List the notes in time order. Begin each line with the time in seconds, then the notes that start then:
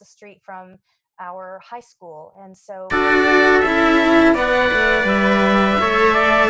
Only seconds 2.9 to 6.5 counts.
2.90 D4 F#4 A4 D5
3.59 C#4 E4 E5
4.33 B3 B4 D5 F#5
4.72 A3
5.03 G3 E5
5.79 A3 A4 C#5
6.13 D5